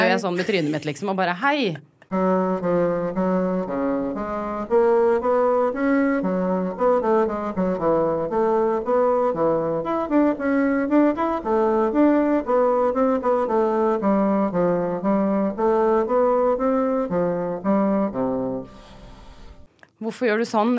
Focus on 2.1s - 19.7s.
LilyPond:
\new Staff \with { instrumentName = "bassoon" } { \time 4/4 \tempo 4 = 116 fis4 f4 fis4 cis4 | gis4 ais4 b4 cis'4 | fis4 b8 a8 gis8 fis8 e4 | a4 b4 e4 e'8 d'8 |
cis'4 d'8 e'8 a4 d'4 | b4 c'8 b8 a4 g4 | f4 g4 a4 b4 | c'4 f4 g4 c4 | }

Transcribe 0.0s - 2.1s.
gjør jeg sånn med trynet mitt, liksom, og bare hei.